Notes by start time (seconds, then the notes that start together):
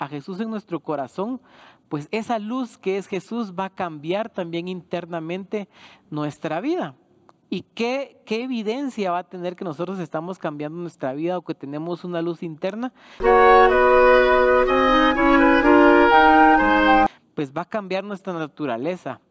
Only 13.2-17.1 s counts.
13.20 A#3 F#4 C#5 F#5
13.68 B3 B4 D#5
14.66 C4 D#5 G#5
14.88 D#4
15.14 C#4 E4 C#5
15.39 B4
15.61 D4 F4 A#4
16.10 D#4 G5
16.57 G#3 C5 G#5
16.86 G5